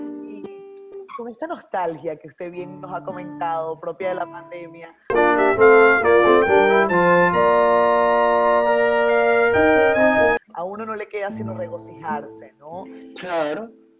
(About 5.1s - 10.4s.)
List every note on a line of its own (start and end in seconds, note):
5.10 5.54 A#3
5.10 5.56 D4
5.10 5.35 F4
5.10 5.36 D5
5.36 5.58 G4
5.36 5.59 E5
5.56 6.00 A3
5.56 6.00 C4
5.56 6.01 A4
5.56 6.03 F5
6.00 6.22 A#3
6.00 6.24 A#3
6.00 6.43 F4
6.00 6.41 D5
6.24 6.46 A3
6.24 6.47 C4
6.41 6.89 G3
6.41 6.69 D4
6.41 6.87 A#4
6.41 6.85 G5
6.69 6.91 E4
6.88 7.32 F3
6.88 8.65 F4
6.88 7.31 C5
6.88 7.32 A5
7.32 9.51 A#3
7.32 9.52 D5
7.32 9.08 A#5
8.65 9.96 A#4
9.08 9.52 F5
9.52 9.75 D#4
9.52 10.37 D#5
9.52 9.94 G5
9.75 9.95 C#4
9.94 10.17 C4
9.94 10.37 D#4
9.94 10.37 G#5
10.20 10.37 A#3